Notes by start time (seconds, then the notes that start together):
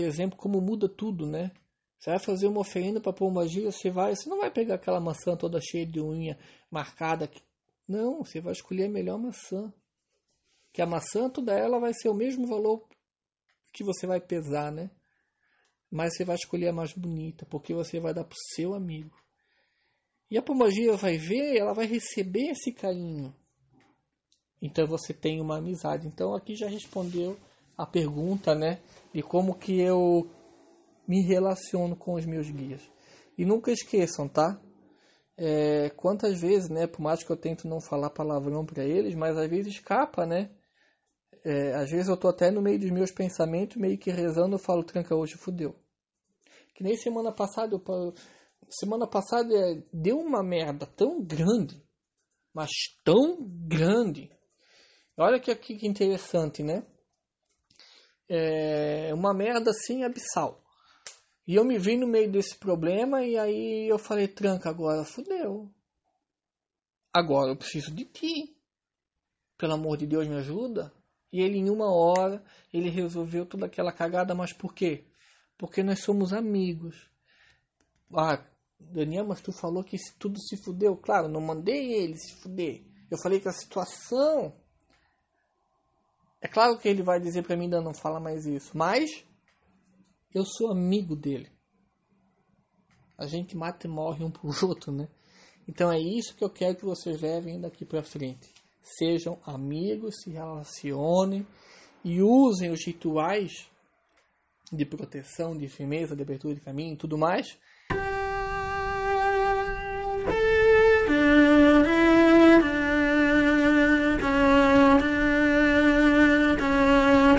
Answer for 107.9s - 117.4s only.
107.90 G4
110.29 A4
111.07 D4
111.84 E4
112.60 D4
114.21 C#4
115.00 D4
116.59 C#4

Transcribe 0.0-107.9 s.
exemplo, como muda tudo, né? Você vai fazer uma oferenda para Pombagira, você vai, você não vai pegar aquela maçã toda cheia de unha marcada. Não, você vai escolher a melhor maçã. Que a maçã toda ela vai ser o mesmo valor que você vai pesar, né? Mas você vai escolher a mais bonita, porque você vai dar pro seu amigo. E a pombagira vai ver, ela vai receber esse carinho. Então você tem uma amizade. Então aqui já respondeu a pergunta, né, de como que eu me relaciono com os meus guias. E nunca esqueçam, tá? É, quantas vezes, né, por mais que eu tento não falar palavrão para eles, mas às vezes escapa, né? É, às vezes eu tô até no meio dos meus pensamentos, meio que rezando, eu falo, tranca hoje, fudeu. Que nem semana passada, eu, semana passada é, deu uma merda tão grande, mas tão grande. Olha que, que interessante, né? É, uma merda assim abissal. E eu me vi no meio desse problema e aí eu falei, tranca, agora fudeu. Agora eu preciso de ti. Pelo amor de Deus, me ajuda. E ele em uma hora, ele resolveu toda aquela cagada, mas por quê? Porque nós somos amigos. Ah, Daniel, mas tu falou que tudo se fudeu. Claro, não mandei ele se fuder. Eu falei que a situação é claro que ele vai dizer para mim ainda não fala mais isso, mas eu sou amigo dele. A gente mata e morre um pro outro, né? Então é isso que eu quero que vocês levem daqui para frente. Sejam amigos, se relacionem e usem os rituais de proteção, de firmeza, de abertura de caminho e tudo mais,